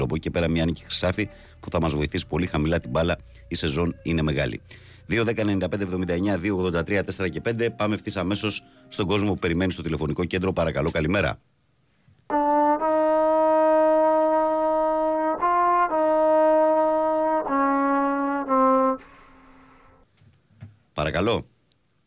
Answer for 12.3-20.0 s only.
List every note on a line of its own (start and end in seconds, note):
12.30 12.79 D4
12.79 15.38 D#4
15.41 15.90 F4
15.90 17.45 D#4
17.48 18.46 C#4
18.46 18.98 C4